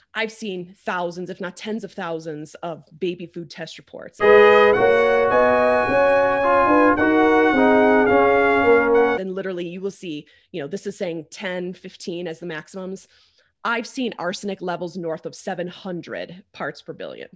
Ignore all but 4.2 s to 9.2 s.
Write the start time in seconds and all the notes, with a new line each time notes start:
4.20 G#3 G#4 B4 D#5
4.73 A#3 F#4 C#5 F#5
5.29 B3 D#5 G#5
5.88 C#4 C#5
6.43 F4
6.66 D4 B4
6.96 D#4 F#4 A#4 F#5
7.52 C4 D#4 G#4
8.06 C#4 F5
8.63 A#3 A#4
8.93 F#5